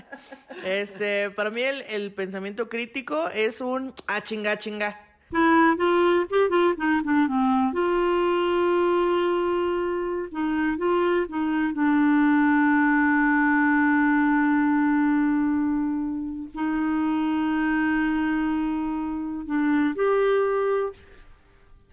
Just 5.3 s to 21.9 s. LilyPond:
\new Staff \with { instrumentName = "clarinet" } { \time 4/4 \tempo 4 = 123 e'4 f'4 g'8 f'8 dis'8 d'8 | c'4 f'2.~ | f'2~ f'16 dis'4 f'8.~ | f'16 dis'4 d'2~ d'8.~ |
d'1~ | d'2. dis'4~ | dis'1~ | dis'4 d'4 g'2 | }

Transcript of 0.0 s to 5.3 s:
este, para mí el, el, pensamiento crítico es un ah, chinga, chinga.